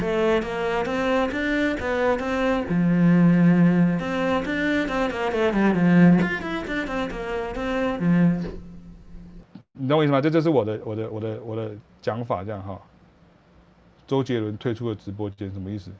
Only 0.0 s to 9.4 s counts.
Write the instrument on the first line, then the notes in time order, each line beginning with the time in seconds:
cello
0.00 A3
0.42 A#3
0.85 C4
1.31 D4
1.79 B3
2.19 C4
2.69 F3
3.99 C4
4.45 D4
4.88 C4
5.10 A#3
5.32 A3
5.53 G3
5.74 F3
6.21 F4
6.42 E4
6.67 D4
6.87 C4
7.11 A#3
7.55 C4
7.99 F3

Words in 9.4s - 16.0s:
你懂我意思吗？这就是我的我的我的我的讲法这样哈。周杰伦退出了直播间，什么意思？